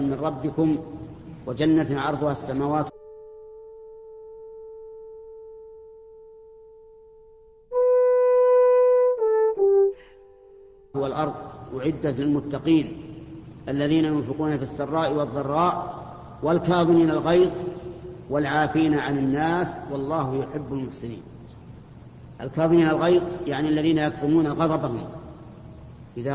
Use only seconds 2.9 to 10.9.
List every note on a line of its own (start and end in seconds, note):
2.90 7.71 A4
7.71 9.18 B4
9.18 9.55 A4
9.57 9.94 G4